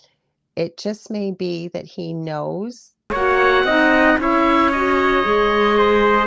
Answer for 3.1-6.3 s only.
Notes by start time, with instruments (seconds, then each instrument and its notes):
3.10 cello A#3, clarinet F#4, trumpet C#5, oboe F#5
3.64 cello C4, clarinet D#4, trumpet D#5
4.17 cello C#4, clarinet E4, trumpet C#5, oboe E5
4.71 clarinet F#4, oboe D#5
5.23 cello G#3, clarinet G#4
5.77 trumpet C5